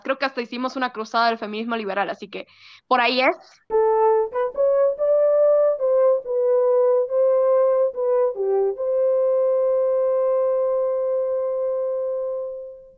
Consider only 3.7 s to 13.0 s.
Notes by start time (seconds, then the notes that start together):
3.70 A4
4.32 B4
4.55 C#5
4.98 D5
5.79 C5
6.24 B4
7.08 C5
7.94 B4
8.35 G4
8.76 C5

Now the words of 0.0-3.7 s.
Creo que hasta hicimos una cruzada del feminismo liberal, así que por ahí es.